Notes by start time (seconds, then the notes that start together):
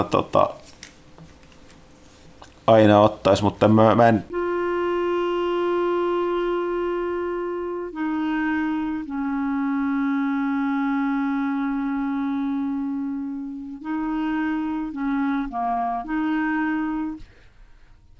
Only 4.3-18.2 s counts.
4.30 F4
7.92 D#4
9.05 C#4
13.81 D#4
14.92 C#4
15.48 A#3
16.04 D#4